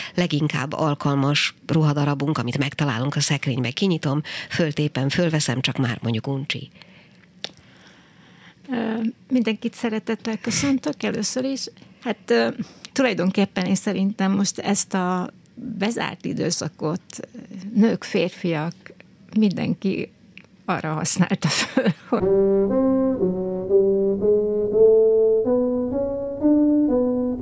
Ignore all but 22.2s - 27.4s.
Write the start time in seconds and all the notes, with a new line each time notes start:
22.20 G3
22.69 C4
23.20 F#3
23.69 G3
24.20 G#3
24.72 A3
25.45 B3
25.91 C#4
26.40 D4
26.88 B3